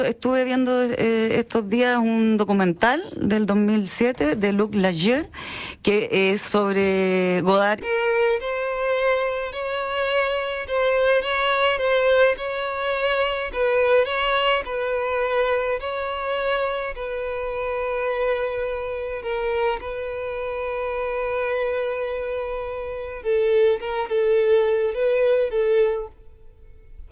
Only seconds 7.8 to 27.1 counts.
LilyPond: \new Staff \with { instrumentName = "violin" } { \time 4/4 \tempo 4 = 105 ais'4 c''2 cis''4~ | cis''4 c''4 cis''4 c''4 | cis''2 b'4 cis''4 | b'2 cis''2 |
b'1 | ais'4 b'2.~ | b'2. a'4 | ais'8 a'4. b'4 a'4 | }